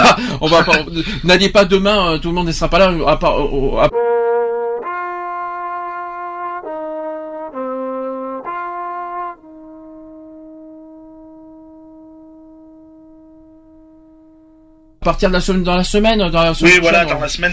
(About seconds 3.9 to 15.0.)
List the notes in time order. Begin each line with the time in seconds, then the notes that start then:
3.91 A#3
4.83 F4
6.63 D#4
7.52 C4
8.45 F4
9.35 D#4